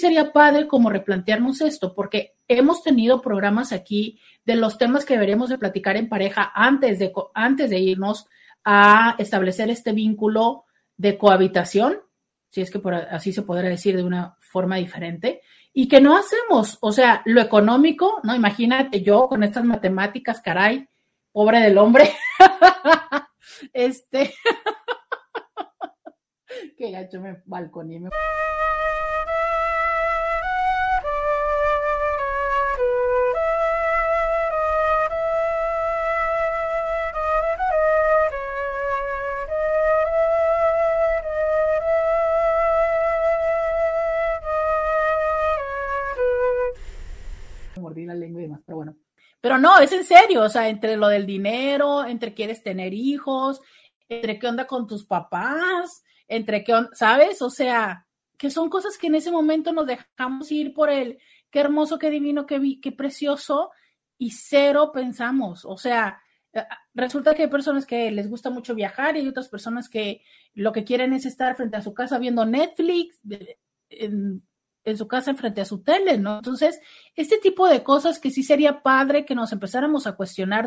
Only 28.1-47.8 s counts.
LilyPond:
\new Staff \with { instrumentName = "flute" } { \time 4/4 \tempo 4 = 103 dis''2 e''2 | fis''4 d''2 cis''4 | b'4 e''2 dis''4 | e''2.~ e''8 dis''8 |
e''16 fis''16 dis''4 cis''2 dis''8~ | dis''8 e''2 dis''4 e''8~ | e''1 | dis''2 cis''4 b'4 | }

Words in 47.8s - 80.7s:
mordí la lengua y demás, pero bueno. Pero no, es en serio, o sea, entre lo del dinero, entre quieres tener hijos, entre qué onda con tus papás, entre qué onda, ¿sabes? O sea, que son cosas que en ese momento nos dejamos ir por el qué hermoso, qué divino, qué, qué precioso, y cero pensamos. O sea, eh, resulta que hay personas que les gusta mucho viajar y hay otras personas que lo que quieren es estar frente a su casa viendo Netflix, en, su casa frente a su tele, ¿no? Entonces, este tipo de cosas que sí sería padre que nos empezáramos a cuestionar